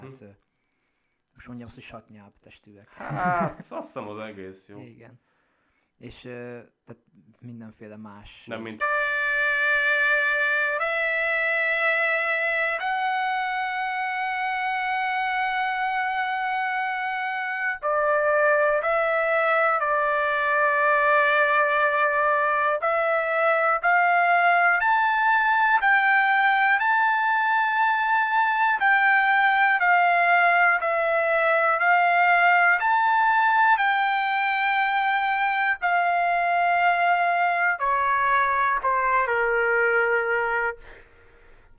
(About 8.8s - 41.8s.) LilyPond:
\new Staff \with { instrumentName = "trumpet" } { \time 4/4 \tempo 4 = 60 d''2 e''2 | fis''1~ | fis''4 d''4 e''4 d''4~ | d''2 e''4 f''4 |
a''4 g''4 a''2 | g''4 f''4 e''4 f''4 | a''4 g''2 f''4~ | f''4 cis''4 c''8 ais'4. | }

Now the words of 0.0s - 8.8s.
Mhm. uh most mondjam azt, hogy satnyább testűek. Hát, azt hiszem az egész jó. Igen. És tehát mindenféle más. Nem, mint